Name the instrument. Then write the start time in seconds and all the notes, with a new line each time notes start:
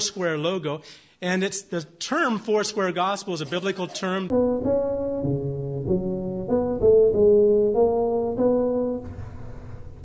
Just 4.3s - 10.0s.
tuba
4.30 B3
4.64 C#4
5.23 C#3
5.87 F#3
6.48 B3
6.80 A3
7.13 G#3
7.74 A#3
8.37 B3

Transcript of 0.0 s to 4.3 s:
Square logo. And it's the term Foursquare Gospel is a biblical term